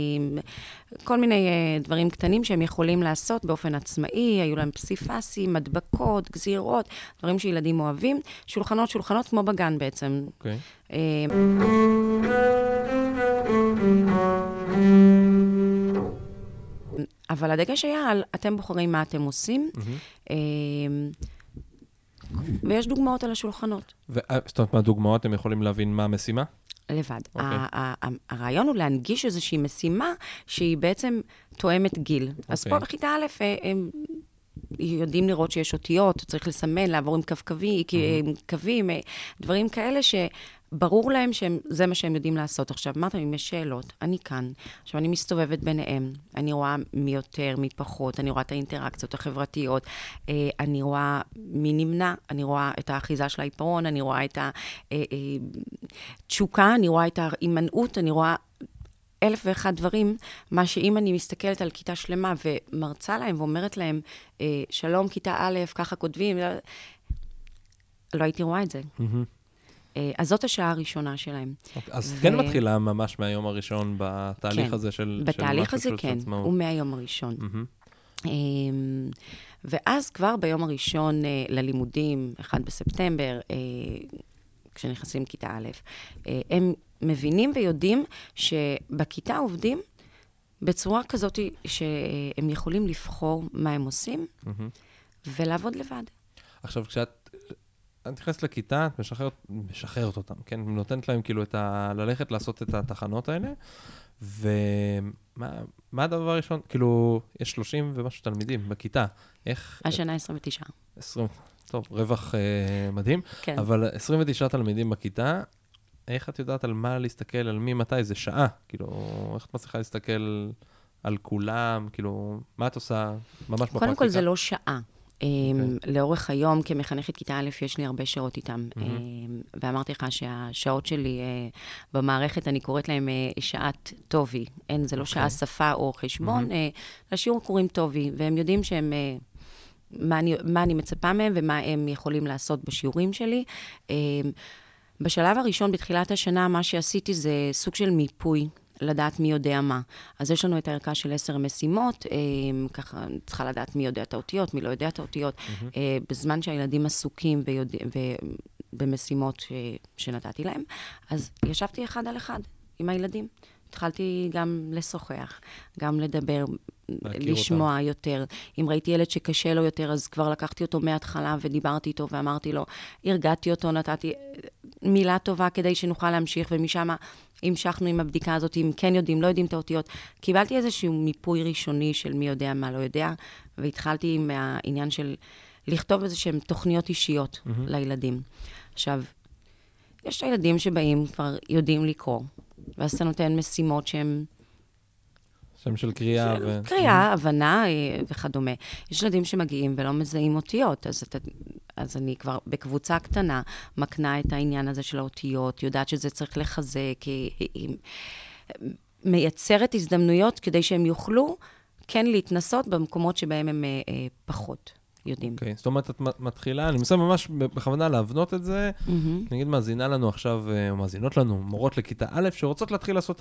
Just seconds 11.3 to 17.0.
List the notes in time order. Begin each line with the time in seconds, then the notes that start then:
11.30 G3
11.63 A3
12.25 B3
12.86 C4
13.15 B3
13.47 A3
13.78 G3
14.09 F#3
14.72 G3